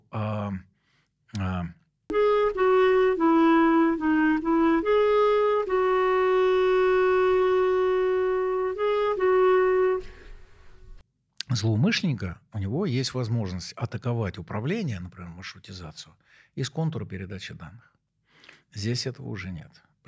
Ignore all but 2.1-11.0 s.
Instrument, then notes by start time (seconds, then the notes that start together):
clarinet
2.10 G#4
2.55 F#4
3.16 E4
3.97 D#4
4.41 E4
4.82 G#4
5.66 F#4
8.75 G#4
9.16 F#4